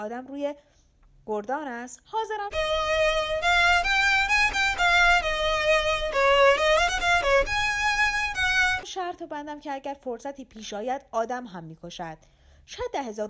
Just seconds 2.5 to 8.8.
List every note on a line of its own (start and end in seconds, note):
2.52 3.41 D#5
3.41 3.83 F5
3.83 4.28 G5
4.28 4.51 G#5
4.53 4.75 G5
4.78 5.21 F5
5.21 6.12 D#5
6.12 6.57 C#5
6.57 6.77 D#5
6.77 6.88 F5
6.88 6.99 F#5
7.00 7.22 F5
7.22 7.44 C#5
7.46 8.34 G#5
8.34 8.79 F#5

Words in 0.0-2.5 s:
آدم روی گردان است. حاضرم